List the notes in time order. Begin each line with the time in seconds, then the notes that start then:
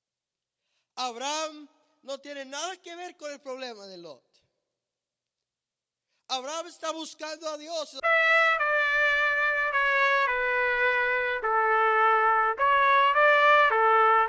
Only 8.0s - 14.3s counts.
8.02 E5
8.58 D5
9.72 C#5
10.27 B4
11.43 A4
12.58 C#5
13.14 D5
13.70 A4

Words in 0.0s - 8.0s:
Abraham no tiene nada que ver con el problema de Lot. Abraham está buscando a Dios.